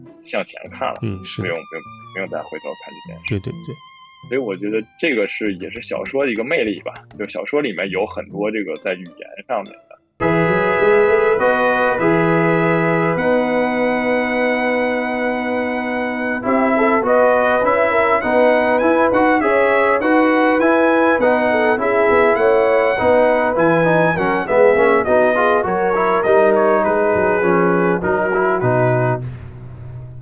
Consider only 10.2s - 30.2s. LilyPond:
<<
  \new Staff \with { instrumentName = "trumpet" } { \time 4/4 \tempo 4 = 101 e''2 dis''4 e''4~ | e''4 fis''2.~ | fis''2~ fis''8 e''4 dis''8~ | dis''8 e''4 fis''4 gis''8 fis''8 e''8~ |
e''8 fis''4 gis''4 fis''4 e''8~ | e''8 fis''2 gis''4 fis''8 | e''4 dis''4 cis''4 dis''8 cis''8 | b'2 ais'4 b'4 | }
  \new Staff \with { instrumentName = "horn" } { \time 4/4 b'1~ | b'1~ | b'2~ b'8 g'8 a'8 b'8~ | b'4 ais'8 b'2 cis''8~ |
cis''8 b'2~ b'8 a'8 gis'8~ | gis'8 cis''4 b'2 ais'8 | gis'4 fis'8 gis'8 ais'2 | gis'2 fis'2 | }
  \new Staff \with { instrumentName = "trombone" } { \time 4/4 gis'2 fis'4 gis'4~ | gis'4 dis'2.~ | dis'2~ dis'8 e'4 fis'8~ | fis'8 e'4 dis'4 e'8 fis'8 gis'8~ |
gis'8 fis'4 e'4 dis'4 e'8~ | e'4. dis'4 e'8 dis'8 cis'8 | b8 cis'8 dis'8 f'8 fis'8 e'8 dis'4~ | dis'4 cis'4 dis'8 e'8 dis'4 | }
  \new Staff \with { instrumentName = "tuba" } { \time 4/4 e8 fis8 gis8 a8 b4 e4~ | e4 b2.~ | b2~ b8 c'4 b8~ | b8 cis'4 b4 e'8 dis'8 cis'8~ |
cis'8 dis'4 e'4 b4 cis'8 | b8 a4 b4 e4 fis8 | gis8 ais8 b4 fis4 g4 | gis8 fis8 f4 fis4 b,4 | }
>>